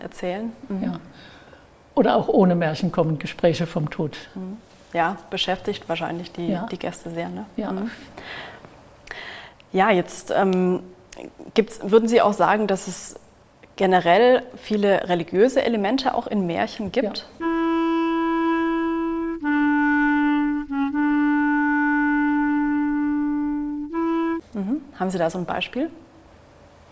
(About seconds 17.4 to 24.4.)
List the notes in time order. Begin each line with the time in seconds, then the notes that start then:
17.40 E4
19.40 D4
20.66 C#4
20.90 D4
23.90 E4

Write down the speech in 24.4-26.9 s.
Ja. Mhm. Haben Sie da so ein Beispiel?